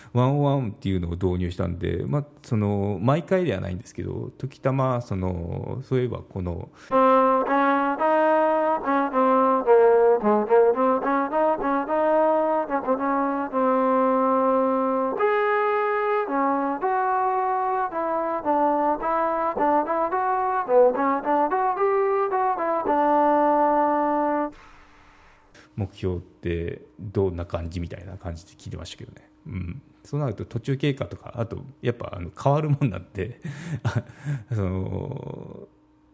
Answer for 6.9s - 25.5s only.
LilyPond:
\new Staff \with { instrumentName = "trombone" } { \time 4/4 \tempo 4 = 109 c'4 cis'4 dis'4. cis'8 | c'4 ais4 gis8 ais8 c'8 cis'8 | dis'8 cis'8 dis'4. cis'16 c'16 cis'4 | c'2. gis'4~ |
gis'4 cis'4 fis'2 | e'4 d'4 e'4 d'8 e'8 | fis'4 b8 cis'8 d'8 fis'8 g'4 | fis'8 e'8 d'2. | }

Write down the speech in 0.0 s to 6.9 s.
ワンオワンっていうのを導入したんで、まあ、その毎回ではないんですけど時たまそのそういえばこの